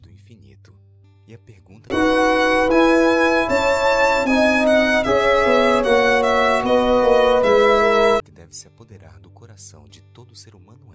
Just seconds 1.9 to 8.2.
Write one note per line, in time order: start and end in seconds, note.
1.90 2.68 D#4
1.90 2.69 F#4
1.90 3.47 B4
1.90 2.70 F#5
2.68 3.47 E4
2.68 4.28 E4
2.68 3.49 G#5
3.47 4.24 C#4
3.47 4.26 C#5
3.47 4.26 A5
4.24 5.03 C4
4.24 5.05 D#4
4.24 5.06 D#5
4.24 4.65 G#5
4.66 5.03 F#5
5.03 5.45 C#4
5.03 5.84 G#4
5.03 6.64 C#5
5.03 5.82 E5
5.45 5.84 B3
5.84 6.63 A#3
5.84 7.42 F#4
5.84 6.22 F#5
6.22 6.62 E5
6.63 7.02 B3
6.63 7.81 B4
6.63 7.43 D#5
7.02 7.42 A#3
7.43 8.20 G#3
7.43 8.20 E4
7.43 8.20 E5
7.81 8.20 A#4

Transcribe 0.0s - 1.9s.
do infinito. E a pergunta